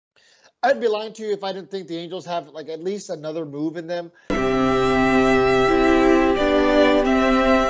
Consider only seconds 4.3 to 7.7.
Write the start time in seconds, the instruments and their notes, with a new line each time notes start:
4.30 cello C3, viola C4, violin G4 E5
5.68 cello C4, viola E4
6.35 cello B3, viola D4, violin D5
7.02 viola C4, cello C4, violin E5